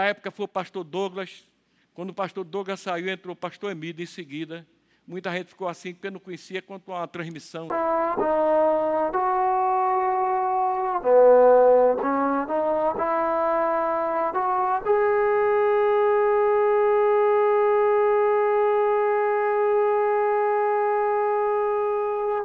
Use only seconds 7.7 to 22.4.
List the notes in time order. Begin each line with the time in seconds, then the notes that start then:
7.70 E4
8.19 D#4
9.12 F#4
11.02 B3
12.02 C#4
12.47 D#4
12.97 E4
14.34 F#4
14.85 G#4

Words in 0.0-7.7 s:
época foi o pastor Douglas. Quando o pastor Douglas saiu, entrou o pastor Emílio em seguida. Muita gente ficou assim, porque não conhecia. Quando uma transmissão